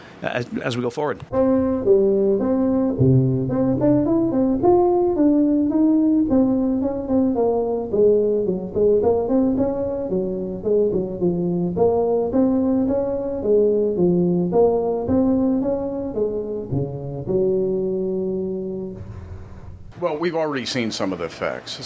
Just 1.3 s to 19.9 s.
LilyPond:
\new Staff \with { instrumentName = "tuba" } { \time 4/4 \tempo 4 = 109 c'4 g4 c'4 c4 | c'8 d'8 e'8 c'8 f'4 d'4 | dis'4 c'4 cis'8 c'8 ais4 | gis4 fis8 gis8 ais8 c'8 cis'4 |
fis4 gis8 fis8 f4 ais4 | c'4 cis'4 gis4 f4 | ais4 c'4 cis'4 gis4 | cis4 fis2. | }